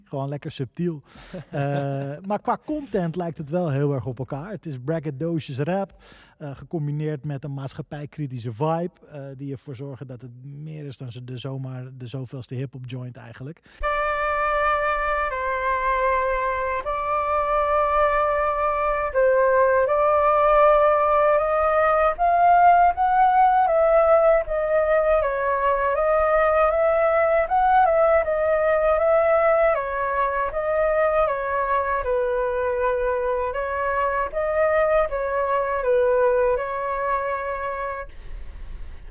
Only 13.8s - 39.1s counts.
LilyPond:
\new Staff \with { instrumentName = "flute" } { \time 4/4 \tempo 4 = 79 d''2 c''2 | d''2. c''4 | d''2 dis''4 f''4 | fis''4 e''4 dis''4 cis''4 |
dis''4 e''4 fis''8 e''8 dis''4 | e''4 cis''4 dis''4 cis''4 | b'2 cis''4 dis''4 | cis''4 b'4 cis''2 | }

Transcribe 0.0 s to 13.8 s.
Gewoon lekker subtiel. Eh, maar qua content lijkt het wel heel erg op elkaar. Het is braggadocious rap, eh, gecombineerd met een maatschappijkritische vibe, eh, die ervoor zorgen dat het meer is dan ze de zomaar de zoveelste hip-hop joint eigenlijk.